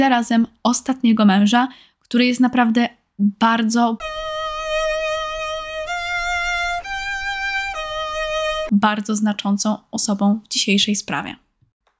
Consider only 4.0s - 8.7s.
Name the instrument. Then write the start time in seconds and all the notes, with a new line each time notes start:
violin
4.00 D#5
5.86 F5
6.84 G5
7.73 D#5